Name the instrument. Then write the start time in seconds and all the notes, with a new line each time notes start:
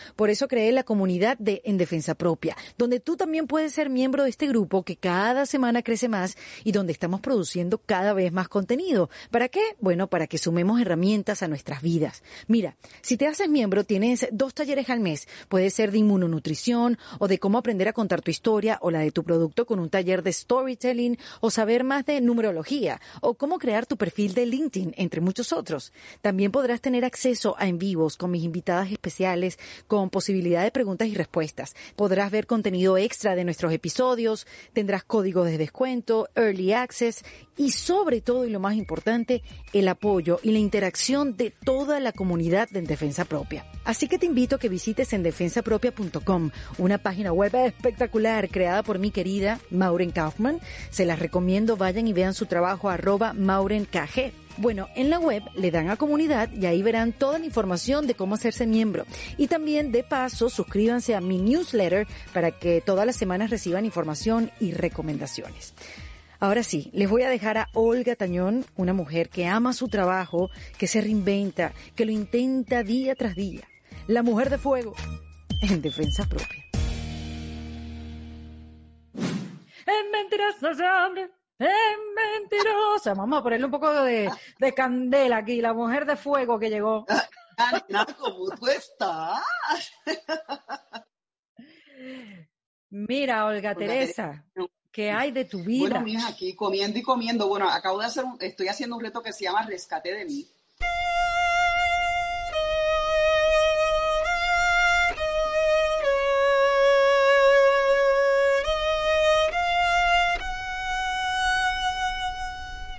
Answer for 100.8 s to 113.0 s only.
violin
100.81 F5
102.52 D#5
104.24 F5
105.16 D#5
106.03 C#5
108.64 D#5
109.51 F5
110.39 F#5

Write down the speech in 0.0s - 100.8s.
Por eso creé la comunidad de En Defensa Propia, donde tú también puedes ser miembro de este grupo que cada semana crece más y donde estamos produciendo cada vez más contenido. ¿Para qué? Bueno, para que sumemos herramientas a nuestras vidas. Mira, si te haces miembro tienes dos talleres al mes. Puede ser de inmunonutrición o de cómo aprender a contar tu historia o la de tu producto con un taller de storytelling o saber más de numerología o cómo crear tu perfil de LinkedIn, entre muchos otros. También podrás tener acceso a en vivos con mis invitadas especiales con posibilidad de preguntas y respuestas. Podrás ver contenido extra de nuestros episodios, tendrás códigos de descuento, early access y sobre todo y lo más importante, el apoyo y la interacción de toda la comunidad de Defensa Propia. Así que te invito a que visites en defensapropia.com, una página web espectacular creada por mi querida Maureen Kaufman. Se las recomiendo, vayan y vean su trabajo arroba maurenkg. Bueno, en la web le dan a comunidad y ahí verán toda la información de cómo hacerse miembro. Y también, de paso, suscríbanse a mi newsletter para que todas las semanas reciban información y recomendaciones. Ahora sí, les voy a dejar a Olga Tañón, una mujer que ama su trabajo, que se reinventa, que lo intenta día tras día. La mujer de fuego en defensa propia. Es mentirosa ese hombre, es mentirosa. Vamos a ponerle un poco de, candela aquí, la mujer de fuego que llegó. ¿cómo tú estás? Mira, Olga Teresa, ¿Qué hay de tu vida? Bueno, mija, aquí comiendo y comiendo. Bueno, acabo de hacer, un, estoy haciendo un reto que se llama Rescate de mí.